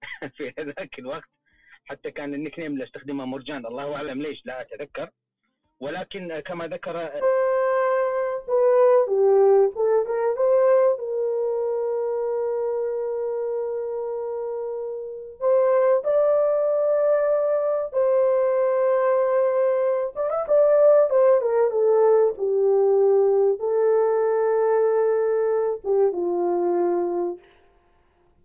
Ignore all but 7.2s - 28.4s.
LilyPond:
\new Staff \with { instrumentName = "horn" } { \time 4/4 \tempo 4 = 95 c''2 b'4 g'4 | a'8 ais'8 c''4 ais'2~ | ais'1~ | ais'4 c''4 d''2~ |
d''4 c''2.~ | c''8 d''16 e''16 d''4 c''8 ais'8 a'4 | g'2 a'2~ | a'4. g'8 f'2 | }